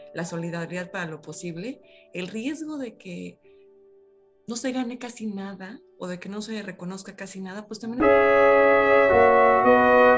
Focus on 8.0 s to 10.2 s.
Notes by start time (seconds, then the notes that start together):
8.00 C#4 G#4 C#5 E5
9.09 A#3 F#4
9.63 B3 B4 D#5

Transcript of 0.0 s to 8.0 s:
la solidaridad para lo posible, el riesgo de que no se gane casi nada o de que no se reconozca casi nada, pues también